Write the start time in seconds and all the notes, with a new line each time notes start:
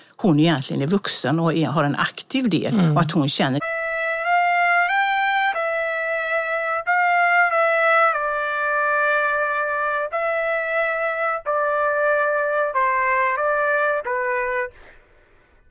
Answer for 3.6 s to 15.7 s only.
3.60 E5
4.24 F5
4.88 G5
5.54 E5
6.86 F5
7.50 E5
8.13 D5
10.12 E5
11.46 D5
12.74 C5
13.36 D5
14.05 B4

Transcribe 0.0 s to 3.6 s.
hon egentligen är vuxen och har en aktiv del mm. och att hon känner